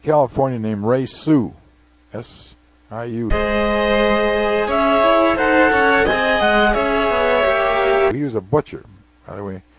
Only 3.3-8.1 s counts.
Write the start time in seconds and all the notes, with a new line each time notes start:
3.30 G#3 G#4 C5 D#5
4.67 C#4 C#5 E5
5.02 E4
5.35 D#4 A4 C5 F#5
5.71 C#4 C#5
6.05 C4 D#5 G#5
6.11 G#4
6.40 G#3 F#5
6.73 C#4 C#5 E5
7.09 B3
7.42 A#3 G4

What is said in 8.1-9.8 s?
He was a butcher, by the way,